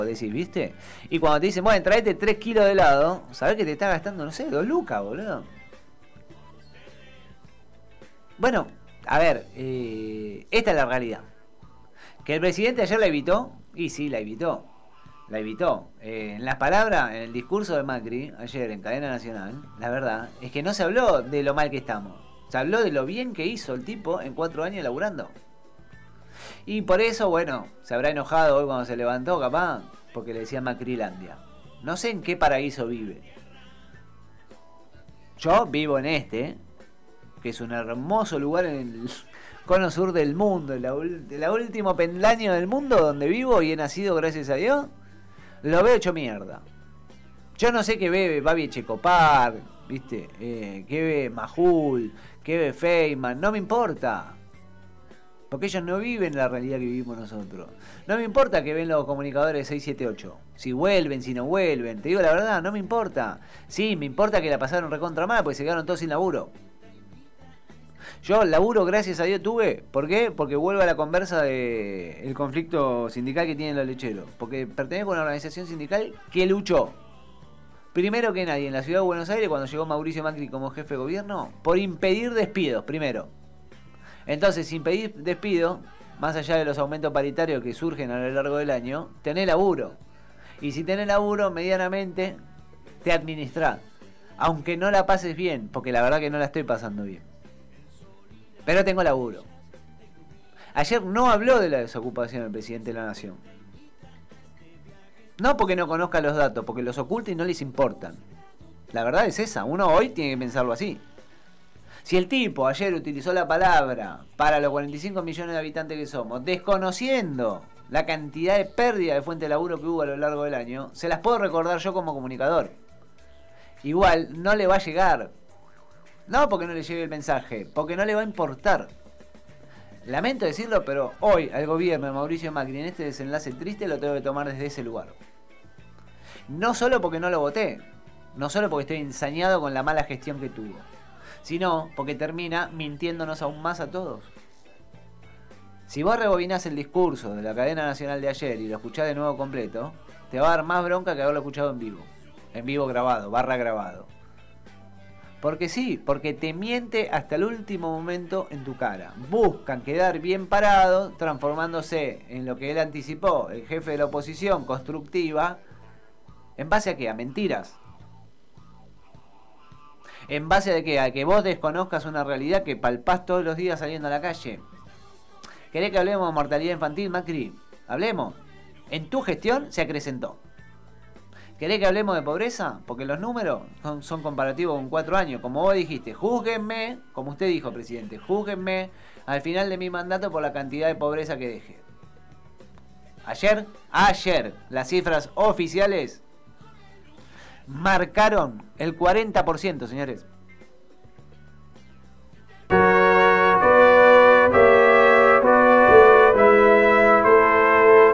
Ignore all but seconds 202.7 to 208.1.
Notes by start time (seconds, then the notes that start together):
202.70 F#3 F#4 A#4 C#5
203.60 B3 B4 D5
204.51 A#3 G4 C#5 E5
205.41 B3 F#4 B4 D5
205.89 A3
206.33 G#3 E4 E5
207.23 A3 A4 C5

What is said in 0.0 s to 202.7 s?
Decís, ¿viste? Y cuando te dicen, bueno, traete 3 kilos de helado, sabés que te está gastando, no sé, 2 lucas, boludo. Bueno, a ver, eh, esta es la realidad. Que el presidente ayer la evitó, y sí, la evitó. La evitó. Eh, en las palabras, en el discurso de Macri, ayer en cadena nacional, la verdad, es que no se habló de lo mal que estamos. Se habló de lo bien que hizo el tipo en cuatro años laburando. Y por eso, bueno, se habrá enojado hoy cuando se levantó, capaz, porque le decía Macrilandia. No sé en qué paraíso vive. Yo vivo en este, que es un hermoso lugar en el cono sur del mundo, el, el último pendaño del mundo donde vivo y he nacido, gracias a Dios, lo veo hecho mierda. Yo no sé qué bebe Babi Checopar, ¿viste? Eh, qué bebe Majul, qué bebe Feynman, no me importa. Porque ellos no viven la realidad que vivimos nosotros. No me importa que ven los comunicadores 678. Si vuelven, si no vuelven. Te digo la verdad, no me importa. Sí, me importa que la pasaron recontra mal porque se quedaron todos sin laburo. Yo laburo, gracias a Dios, tuve. ¿Por qué? Porque vuelvo a la conversa del el conflicto sindical que tienen los lecheros. Porque pertenezco a una organización sindical que luchó. Primero que nadie en la ciudad de Buenos Aires, cuando llegó Mauricio Macri como jefe de gobierno, por impedir despidos, primero. Entonces, sin pedir despido, más allá de los aumentos paritarios que surgen a lo largo del año, tenés laburo. Y si tenés laburo, medianamente te administrás. Aunque no la pases bien, porque la verdad que no la estoy pasando bien. Pero tengo laburo. Ayer no habló de la desocupación del presidente de la nación. No porque no conozca los datos, porque los oculta y no les importan. La verdad es esa, uno hoy tiene que pensarlo así. Si el tipo ayer utilizó la palabra para los 45 millones de habitantes que somos, desconociendo la cantidad de pérdida de fuente de laburo que hubo a lo largo del año, se las puedo recordar yo como comunicador. Igual no le va a llegar. No porque no le llegue el mensaje, porque no le va a importar. Lamento decirlo, pero hoy al gobierno de Mauricio Macri en este desenlace triste lo tengo que tomar desde ese lugar. No solo porque no lo voté, no solo porque estoy ensañado con la mala gestión que tuvo, sino porque termina mintiéndonos aún más a todos. Si vos rebobinás el discurso de la cadena nacional de ayer y lo escuchás de nuevo completo, te va a dar más bronca que haberlo escuchado en vivo. En vivo grabado, barra grabado. Porque sí, porque te miente hasta el último momento en tu cara. Buscan quedar bien parado, transformándose en lo que él anticipó, el jefe de la oposición constructiva, ¿en base a qué? A mentiras. ¿En base a qué? A que vos desconozcas una realidad que palpás todos los días saliendo a la calle. ¿Querés que hablemos de mortalidad infantil, Macri? Hablemos. En tu gestión se acrecentó. ¿Querés que hablemos de pobreza? Porque los números son, comparativos con cuatro años. Como vos dijiste, júzguenme, como usted dijo, presidente, júzguenme al final de mi mandato por la cantidad de pobreza que dejé. Ayer, ayer, las cifras oficiales marcaron el 40%, señores.